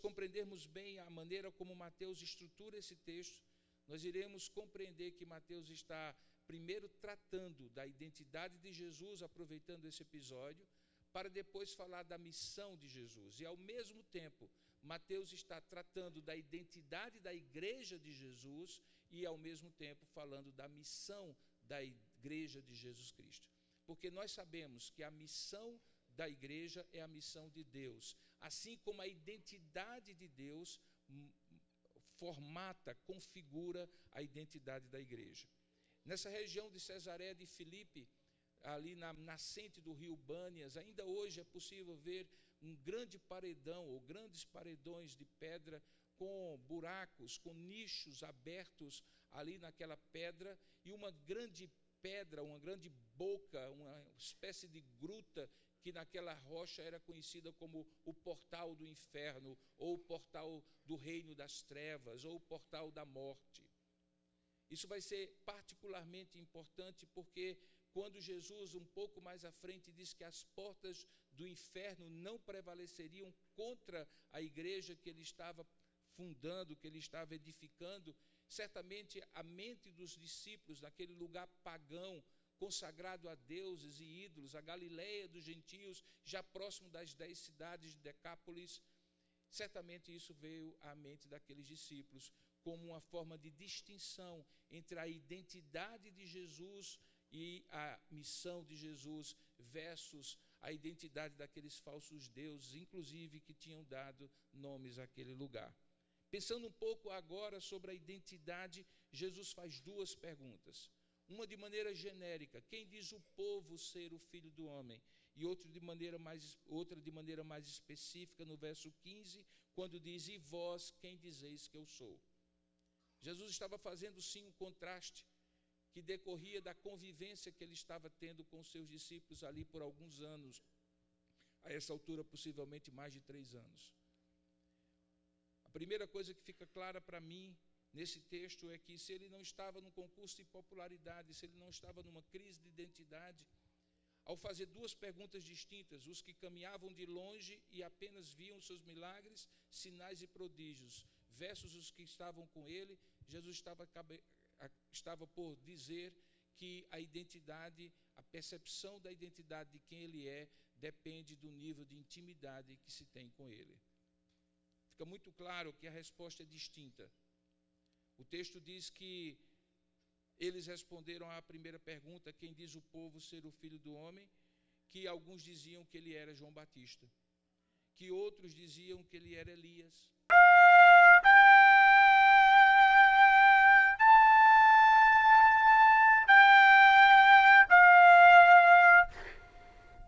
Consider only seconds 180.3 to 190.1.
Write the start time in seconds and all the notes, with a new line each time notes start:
180.30 F5
181.23 G5
183.98 A5
186.27 G5
187.70 F5